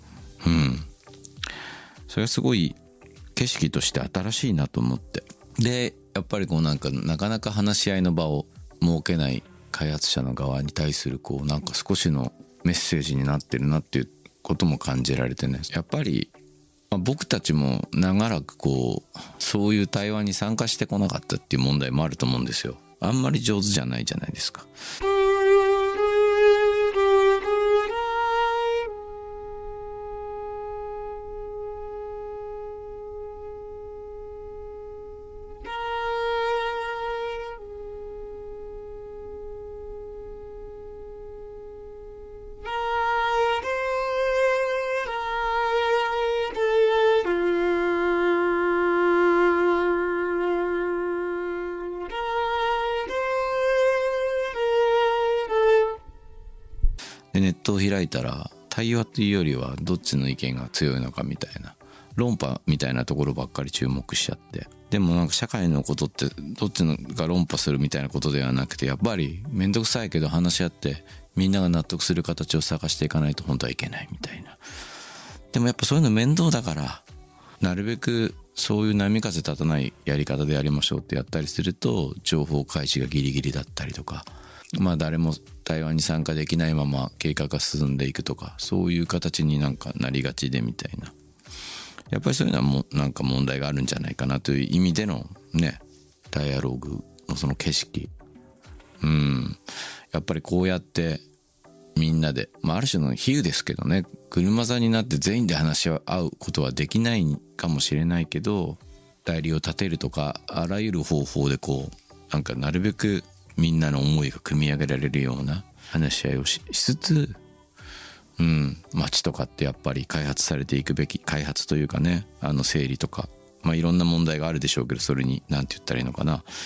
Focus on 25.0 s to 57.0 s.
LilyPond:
\new Staff \with { instrumentName = "violin" } { \time 4/4 \tempo 4 = 62 g'4 gis'4 g'8 gis'8 ais'4 | gis'1~ | gis'2. ais'4~ | ais'4 gis'2.~ |
gis'2~ gis'16 ais'4 c''8.~ | c''8. ais'4. a'8. f'4~ | f'1 | ais'4 c''4. ais'4 a'8 | }